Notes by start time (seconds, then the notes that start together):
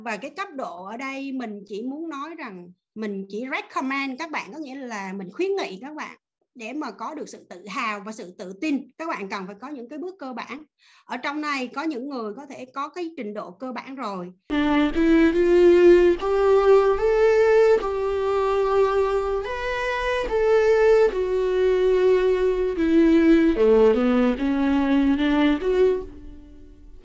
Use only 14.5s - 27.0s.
14.50 D4
14.95 E4
15.33 F4
16.20 G4
16.97 A4
17.81 G4
19.44 B4
20.29 A4
21.12 F#4
22.76 E4
23.56 A3
23.94 B3
24.38 C#4
25.17 D4
25.61 F#4